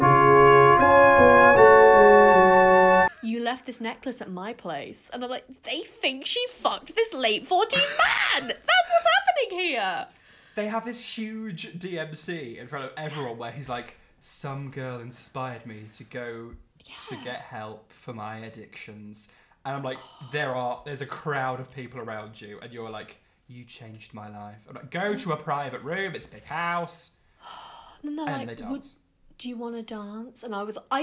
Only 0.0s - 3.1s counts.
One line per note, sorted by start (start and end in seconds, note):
0.00 0.78 C#3
0.00 1.54 F4
0.00 0.78 G#4
0.00 0.78 C#5
0.78 1.17 C#4
0.78 3.08 C#5
0.78 1.56 G#5
1.17 1.56 B3
1.56 1.93 A3
1.56 3.08 F#4
1.56 3.08 A5
1.93 2.32 G#3
2.32 3.08 F#3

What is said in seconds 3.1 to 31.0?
you left this necklace at my place. And I'm like, they think she fucked this late 40s man. That's what's happening here. They have this huge DMC in front of everyone where he's like, some girl inspired me to go to get help for my addictions. And I'm like, there are, there's a crowd of people around you, and you're like, you changed my life. I'm like, go to a private room, it's a big house. And And like, they "Would- dance. do you want to dance? And I was, I